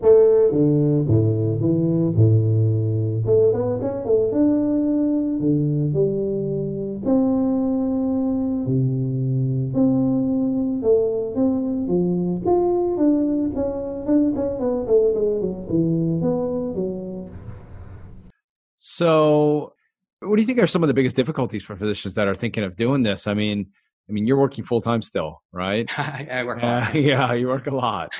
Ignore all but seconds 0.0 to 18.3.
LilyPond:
\new Staff \with { instrumentName = "tuba" } { \time 4/4 \tempo 4 = 111 a4 d4 a,4 e4 | a,2 a8 b8 cis'8 a8 | d'2 d4 g4~ | g4 c'2. |
c2 c'2 | a4 c'4 f4 f'4 | d'4 cis'4 d'8 cis'8 b8 a8 | gis8 fis8 e4 b4 fis4 | }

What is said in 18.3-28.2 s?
So, what do you think are some of the biggest difficulties for physicians that are thinking of doing this? I mean, I mean, you're working full time still, right? I work a lot. yeah, you work a lot.